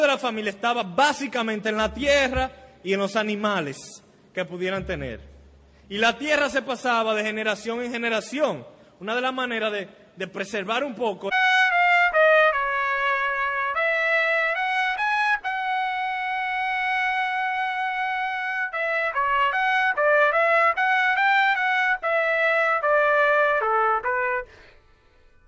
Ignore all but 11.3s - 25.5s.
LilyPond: \new Staff \with { instrumentName = "trumpet" } { \time 4/4 \tempo 4 = 146 fis''4 f''4 dis''4 cis''4~ | cis''2 e''2 | fis''4 gis''4 fis''2~ | fis''1~ |
fis''2 e''4 cis''4 | fis''4 d''4 e''4 fis''4 | g''4 fis''4 e''2 | d''2 a'4 b'4 | }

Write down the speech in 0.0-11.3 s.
de la familia estaba básicamente en la tierra y en los animales que pudieran tener. Y la tierra se pasaba de generación en generación. Una de las maneras de, de preservar un poco